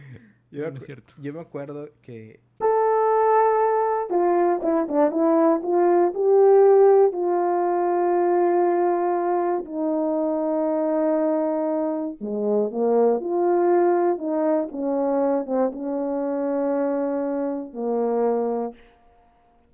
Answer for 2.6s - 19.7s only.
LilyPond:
\new Staff \with { instrumentName = "horn" } { \time 4/4 \tempo 4 = 119 a'2. f'4 | e'8 d'8 e'4 f'4 g'4~ | g'4 f'2.~ | f'2 dis'2~ |
dis'2. gis4 | ais4 f'2 dis'4 | cis'4. c'8 cis'2~ | cis'2 ais2 | }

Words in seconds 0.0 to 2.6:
Yo, No me es cierto. yo me acuerdo que